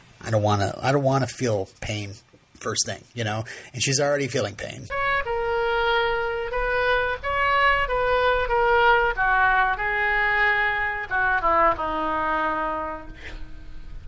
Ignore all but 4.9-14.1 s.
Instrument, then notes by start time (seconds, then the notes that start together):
oboe
4.90 C#5
5.25 A#4
6.51 B4
7.23 C#5
7.88 B4
8.48 A#4
9.16 F#4
9.77 G#4
11.09 F#4
11.41 E4
11.77 D#4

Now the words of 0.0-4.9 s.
I don't want to. I don't want to feel pain first thing. You know, and she's already feeling pain.